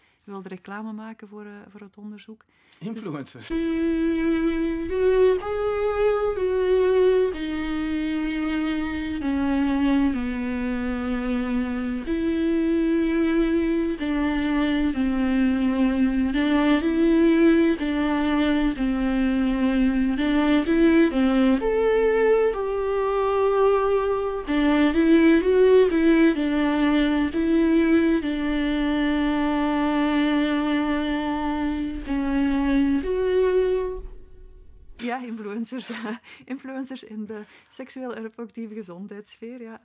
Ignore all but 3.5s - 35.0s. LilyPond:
\new Staff \with { instrumentName = "viola" } { \time 4/4 \tempo 4 = 63 e'4. fis'8 gis'4 fis'4 | dis'2 cis'4 b4~ | b4 e'2 d'4 | c'4. d'8 e'4 d'4 |
c'4. d'8 e'8 c'8 a'4 | g'2 d'8 e'8 fis'8 e'8 | d'4 e'4 d'2~ | d'2 cis'4 fis'4 | }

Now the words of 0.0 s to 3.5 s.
wilde reclame maken voor, voor het onderzoek. Influencers?